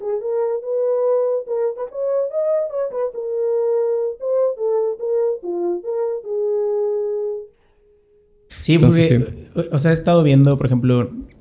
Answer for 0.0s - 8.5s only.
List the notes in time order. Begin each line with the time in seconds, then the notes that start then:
0.00 G#4
0.20 A#4
0.62 B4
1.46 A#4
1.76 B4
1.91 C#5
2.30 D#5
2.70 C#5
2.91 B4
3.14 A#4
4.20 C5
4.56 A4
4.99 A#4
5.42 F4
5.83 A#4
6.23 G#4